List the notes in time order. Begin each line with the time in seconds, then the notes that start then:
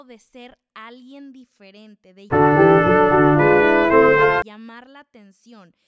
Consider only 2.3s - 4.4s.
2.31 D3 D4 F#4 A4
2.54 E3 G4
2.85 F#3 A4
3.10 D3 F#4
3.35 G#3 F4 B4
3.60 E4
3.89 A3 C4 C5
4.19 F4 A4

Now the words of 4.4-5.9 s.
llamar la atención.